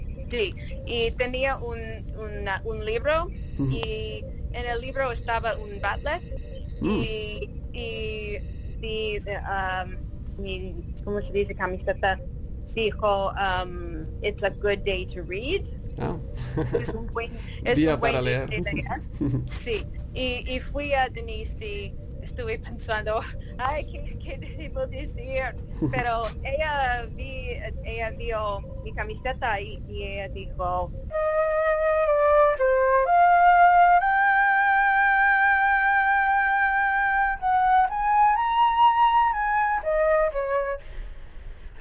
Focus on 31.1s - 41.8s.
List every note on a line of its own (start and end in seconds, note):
31.10 32.07 D#5
32.07 32.55 D5
32.58 33.05 C5
33.05 33.99 F5
33.99 37.38 G5
37.39 37.87 F#5
37.89 38.35 G#5
38.35 39.32 A#5
39.32 39.81 G#5
39.83 40.31 D#5
40.32 40.80 C#5